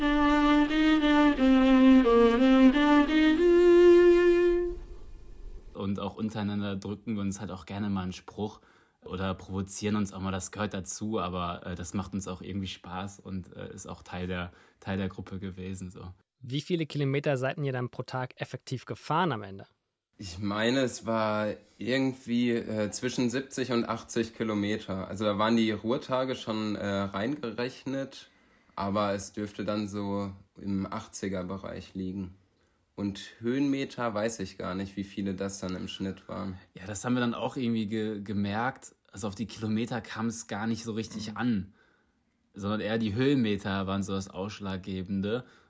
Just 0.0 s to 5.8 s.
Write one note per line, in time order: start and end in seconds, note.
0.00 0.67 D4
0.69 1.00 D#4
1.00 1.34 D4
1.38 2.04 C4
2.04 2.37 A#3
2.37 2.71 C4
2.73 3.07 D4
3.08 3.36 D#4
3.36 4.71 F4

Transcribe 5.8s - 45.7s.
Und auch untereinander drücken wir uns halt auch gerne mal einen Spruch oder provozieren uns auch mal, das gehört dazu, aber äh, das macht uns auch irgendwie Spaß und äh, ist auch Teil der, Teil der Gruppe gewesen. So. Wie viele Kilometer seid ihr dann pro Tag effektiv gefahren am Ende? Ich meine, es war irgendwie äh, zwischen 70 und 80 Kilometer. Also da waren die Ruhetage schon äh, reingerechnet, aber es dürfte dann so im 80er-Bereich liegen. Und Höhenmeter weiß ich gar nicht, wie viele das dann im Schnitt waren. Ja, das haben wir dann auch irgendwie ge gemerkt. Also auf die Kilometer kam es gar nicht so richtig mhm. an, sondern eher die Höhenmeter waren so das Ausschlaggebende